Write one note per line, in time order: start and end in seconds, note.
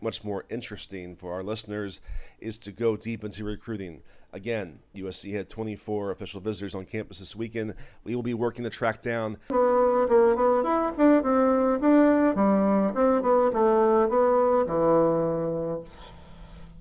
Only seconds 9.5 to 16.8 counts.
9.50 10.07 B3
10.08 10.35 A#3
10.35 10.63 B3
10.63 10.91 E4
10.96 11.22 D4
11.22 11.79 C4
11.80 12.35 D4
12.35 12.92 G3
12.94 13.22 C4
13.22 13.50 B3
13.52 14.08 A3
14.08 14.65 B3
14.66 15.80 E3